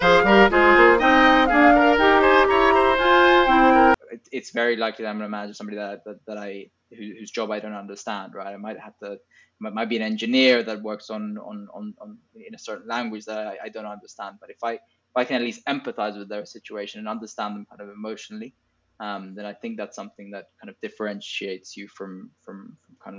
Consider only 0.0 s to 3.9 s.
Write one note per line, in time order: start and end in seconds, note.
0.00 0.23 F3
0.00 0.27 G#4
0.00 0.22 C5
0.00 0.50 F5
0.23 0.48 G3
0.23 0.49 G4
0.23 0.50 A#4
0.49 0.75 G#3
0.49 0.98 F4
0.49 0.98 G#4
0.49 1.00 C5
0.76 1.01 A#3
0.98 1.50 C4
0.98 1.48 D#4
0.98 1.48 D#5
0.98 1.46 G5
1.46 1.75 A#3
1.46 1.97 D4
1.46 1.73 G#4
1.46 1.95 F5
1.75 2.21 A#4
1.75 2.00 A#4
1.97 2.47 D#4
1.97 2.97 G4
1.97 2.21 G5
2.21 2.46 C5
2.21 2.46 G#5
2.47 2.98 E4
2.47 2.74 C#5
2.47 2.96 A#5
2.74 3.73 C5
2.97 3.47 F4
2.97 3.46 F4
2.97 3.46 G#5
3.46 3.94 C4
3.46 3.94 E4
3.46 3.94 G5
3.74 3.94 A#4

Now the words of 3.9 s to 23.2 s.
it, it's very likely that i'm going to manage somebody that, that, that i whose job I don't understand, right? I might have to, might, might be an engineer that works on, on, on, on in a certain language that I, I, don't understand. But if I, if I can at least empathize with their situation and understand them kind of emotionally, um, then I think that's something that kind of differentiates you from, from, from kind